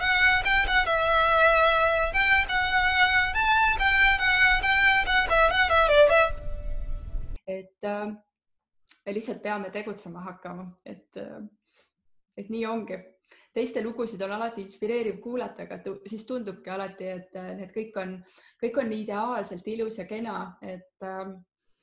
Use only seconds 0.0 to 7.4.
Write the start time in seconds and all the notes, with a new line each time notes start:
0.00 F#5
0.44 G5
0.67 F#5
0.85 E5
2.13 G5
2.48 F#5
3.34 A5
3.79 G5
4.18 F#5
4.62 G5
5.06 F#5
5.29 E5
5.50 F#5
5.69 E5
5.88 D5
6.09 E5